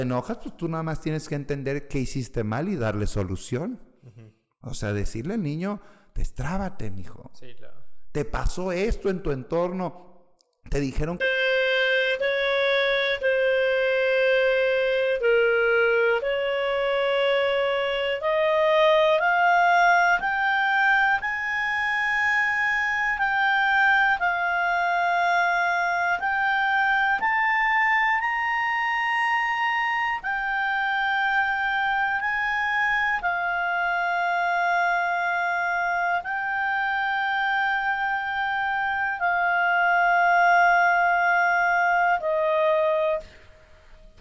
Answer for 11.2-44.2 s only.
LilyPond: \new Staff \with { instrumentName = "clarinet" } { \time 4/4 \tempo 4 = 60 c''4 cis''4 c''2 | ais'4 cis''2 dis''4 | f''4 g''4 gis''2 | g''4 f''2 g''4 |
a''4 ais''2 g''4~ | g''4 gis''4 f''2~ | f''4 g''2. | f''2. dis''4 | }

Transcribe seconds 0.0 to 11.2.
enojas, pues tú nada más tienes que entender qué hiciste mal y darle solución. O sea, decirle al niño, destrábate, mijo Sí, claro. te pasó esto en tu entorno, te dijeron